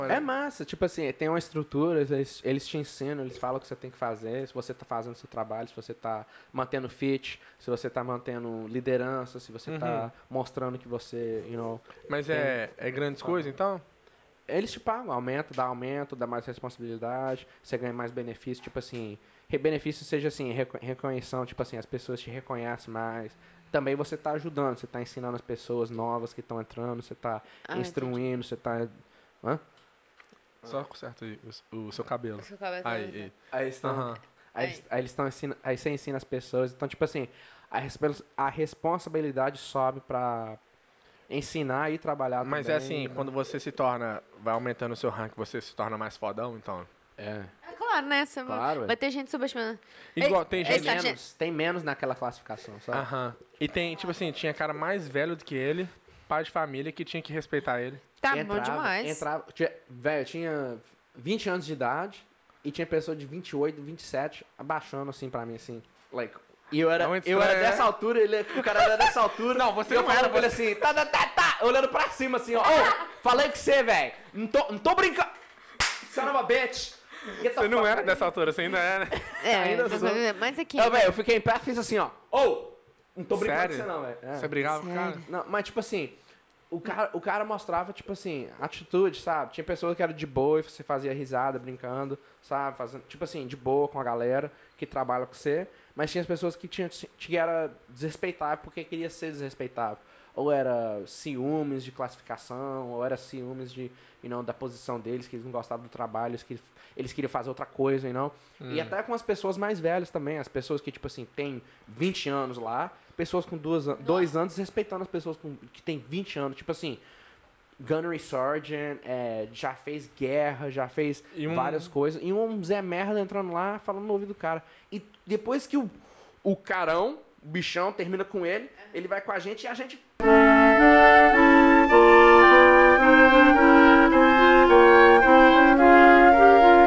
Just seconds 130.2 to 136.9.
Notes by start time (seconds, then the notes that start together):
130.20 A3 C#4 A4 E5
130.76 D4 F#5
131.31 C#4 E4 A5
131.88 A#3 F4 D5
132.41 G5
132.48 B3
132.97 C4 D#4 C5
133.29 D4
133.54 C#4 E4 A#4
134.10 C4 C5 G#5
134.36 F4
134.68 A#3 C#5 G5
135.20 C4 E4 C5
135.52 C#4
135.77 F4 G#4 F5
136.32 G4 A#4
136.61 F4